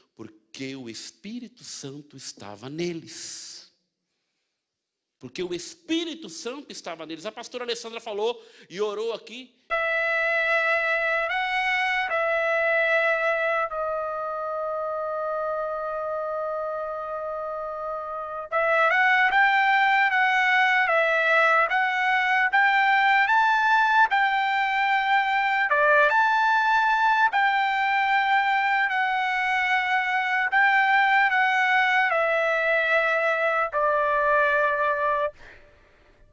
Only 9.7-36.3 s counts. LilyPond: \new Staff \with { instrumentName = "trumpet" } { \time 4/4 \tempo 4 = 75 e''2 fis''4 e''4~ | e''4 dis''2.~ | dis''2. e''8 fis''8 | g''4 fis''4 e''4 fis''4 |
g''4 a''4 g''2 | d''8 a''4. g''2 | fis''2 g''4 fis''4 | e''2 d''2 | }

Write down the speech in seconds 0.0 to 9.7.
porque o Espírito Santo estava neles. Porque o Espírito Santo estava neles. A pastora Alessandra falou e orou aqui.